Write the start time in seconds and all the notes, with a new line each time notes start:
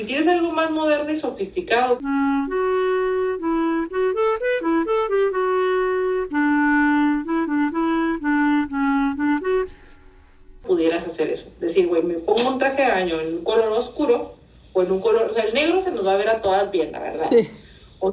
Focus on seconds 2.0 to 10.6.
2.00 C#4
2.47 F#4
3.39 E4
3.90 F#4
4.14 A4
4.40 B4
4.61 E4
4.85 A4
5.08 G4
5.31 F#4
6.31 D4
7.24 E4
7.46 D4
7.71 E4
8.19 D4
8.68 C#4
9.15 D4
9.40 F#4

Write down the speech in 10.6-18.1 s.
pudieras hacer eso. Decir, güey, me pongo un traje de baño en un color oscuro o en un color. O sea, el negro se nos va a ver a todas bien, la verdad. Sí. O